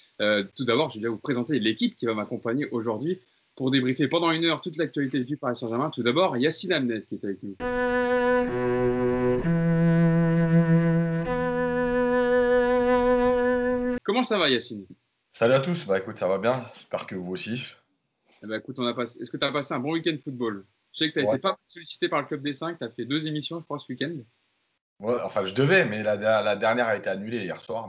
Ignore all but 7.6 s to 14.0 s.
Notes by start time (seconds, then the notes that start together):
7.60 B3
8.47 B2
9.43 E3
11.25 B3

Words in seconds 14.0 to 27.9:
Comment ça va, Yacine? Salut à tous. Bah écoute, ça va bien. J'espère que vous aussi. Eh ben, écoute, on a passé... est-ce que tu as passé un bon week-end de football? Je sais que tu n'as été pas sollicité par le Club des 5. Tu as fait deux émissions, je crois, ce week-end. Ouais, enfin, je devais, mais la, la, dernière a été annulée hier soir.